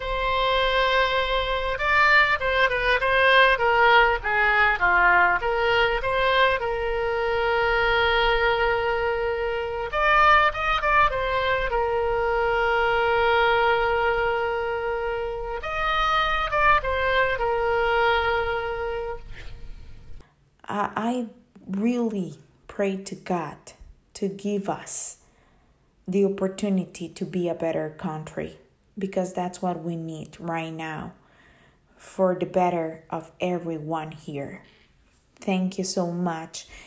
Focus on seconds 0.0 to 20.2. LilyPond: \new Staff \with { instrumentName = "oboe" } { \time 4/4 \tempo 4 = 100 c''2. d''4 | c''8 b'8 c''4 ais'4 gis'4 | f'4 ais'4 c''4 ais'4~ | ais'1~ |
ais'8 d''4 dis''8 d''8 c''4 ais'8~ | ais'1~ | ais'2 dis''4. d''8 | c''4 ais'2. | }